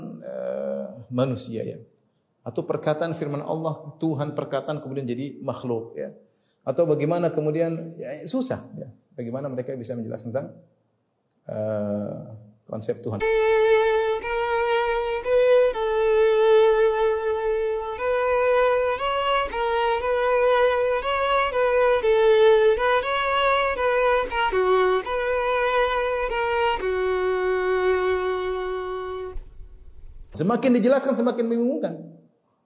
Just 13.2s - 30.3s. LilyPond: \new Staff \with { instrumentName = "violin" } { \time 4/4 \tempo 4 = 119 a'2 ais'2 | b'4 a'2.~ | a'4. b'2 cis''8~ | cis''8 ais'4 b'2 cis''8~ |
cis''8 b'4 a'4. b'8 cis''8~ | cis''4 b'4 ais'8 fis'4 b'8~ | b'2 ais'4 fis'4~ | fis'1 | }